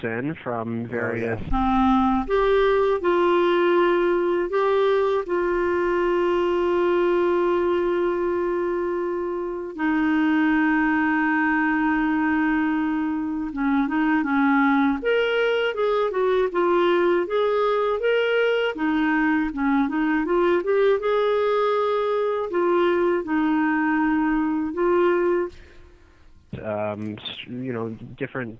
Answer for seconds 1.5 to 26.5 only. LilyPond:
\new Staff \with { instrumentName = "clarinet" } { \time 4/4 \tempo 4 = 80 c'4 g'4 f'2 | g'4 f'2.~ | f'2. dis'4~ | dis'1 |
cis'8 dis'8 cis'4 ais'4 gis'8 fis'8 | f'4 gis'4 ais'4 dis'4 | cis'8 dis'8 f'8 g'8 gis'2 | f'4 dis'2 f'4 | }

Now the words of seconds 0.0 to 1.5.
in from various